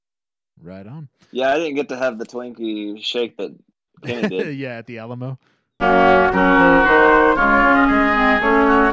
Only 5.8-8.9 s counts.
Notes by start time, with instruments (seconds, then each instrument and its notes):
5.80 bassoon F#2, clarinet A#3, oboe C#4, flute F#4
6.32 bassoon F#3, clarinet C#4, oboe F#4, flute A#4
6.57 bassoon F3
6.84 bassoon D#3, clarinet D#4, flute C5
7.35 bassoon C#3, clarinet G#3, oboe F4, flute C#5
7.62 clarinet C#4
7.75 flute D#5
7.87 bassoon G#3, oboe G#4
8.13 clarinet C4
8.40 bassoon A3, clarinet C#4, flute C#5
8.67 oboe F#4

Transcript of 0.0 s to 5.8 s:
Right on. Yeah, I didn't get to have the Twinkie shake that Kenny did. yeah, at the Alamo.